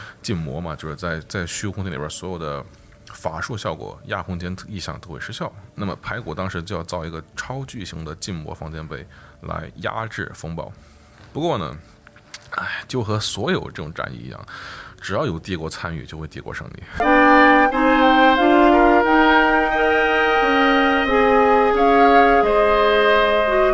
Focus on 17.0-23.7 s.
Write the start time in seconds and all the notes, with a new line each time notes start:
17.00 B3 D4 D5 G5
17.71 C4 D#4 C5 G#5
18.01 G5
18.36 D4 F4 F5
18.72 A#4
19.03 D#4 G5
19.70 A#4 D#5
20.41 C#4
21.04 C4 G#4 G#5
21.73 C#4 C#5 F5
22.42 G#3 C5 D#5
23.47 F#4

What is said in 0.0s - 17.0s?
禁魔嘛，就是在在虚无空间里边所有的法术效果、亚空间意象都会失效。那么排骨当时就要造一个超巨型的禁魔房间碑来压制风暴。不过呢，哎，就和所有这种战役一样，只要有帝国参与，就会帝国胜利。